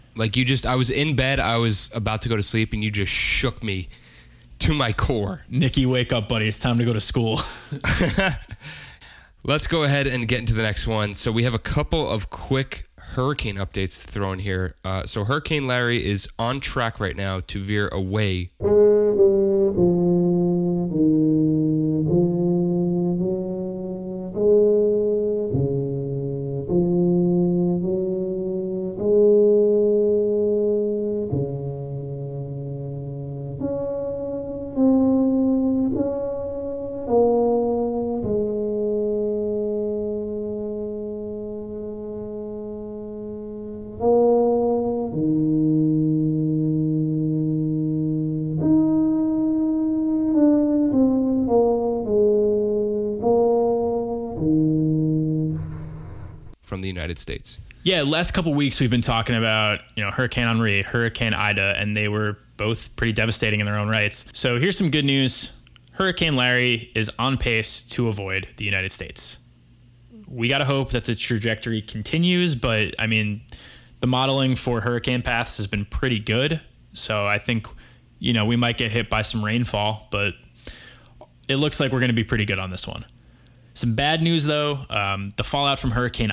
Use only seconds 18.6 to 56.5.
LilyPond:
\new Staff \with { instrumentName = "tuba" } { \time 4/4 \tempo 4 = 52 gis8 g8 f4 dis4 f4 | fis4 gis4 cis4 f4 | fis4 gis2 cis4~ | cis4 cis'4 c'4 cis'4 |
ais4 gis2.~ | gis2 ais4 dis4~ | dis2 dis'4. d'8 | c'8 ais8 gis4 ais4 dis4 | }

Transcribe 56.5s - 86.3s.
from the United States. Yeah, last couple weeks we've been talking about, you know, Hurricane Henri, Hurricane Ida, and they were both pretty devastating in their own rights. So, here's some good news. Hurricane Larry is on pace to avoid the United States we got to hope that the trajectory continues. But I mean, the modeling for hurricane paths has been pretty good. So I think, you know, we might get hit by some rainfall, but it looks like we're going to be pretty good on this one. Some bad news though um, the fallout from Hurricane